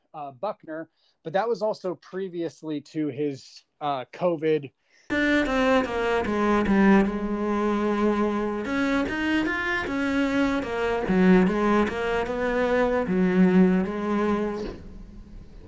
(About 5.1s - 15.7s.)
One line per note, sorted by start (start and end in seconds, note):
5.10 5.46 D4
5.46 5.85 C4
5.85 6.25 A#3
6.25 6.65 G#3
6.66 7.05 G3
7.05 8.65 G#3
8.65 9.05 C#4
9.09 9.45 D#4
9.45 9.85 F4
9.86 10.62 C#4
10.62 11.02 A#3
11.08 11.47 F#3
11.47 11.87 G#3
11.88 12.26 A#3
12.26 13.06 B3
13.07 13.84 F#3
13.84 14.64 G#3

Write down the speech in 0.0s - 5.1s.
uh, Buchner, but that was also previously to his uh, COVID